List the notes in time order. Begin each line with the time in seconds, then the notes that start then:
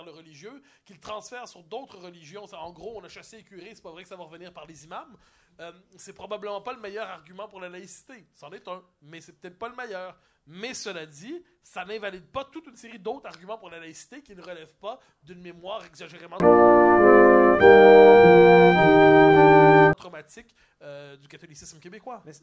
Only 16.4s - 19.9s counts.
16.40 A#3 D4 F4 D5
16.97 G#3 C4
17.58 G3 A#3 D#4 G5
18.17 F3 F4
18.74 D#3 D#4 G4
19.35 D4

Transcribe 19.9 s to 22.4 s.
traumatique euh, du catholicisme québécois. Mais,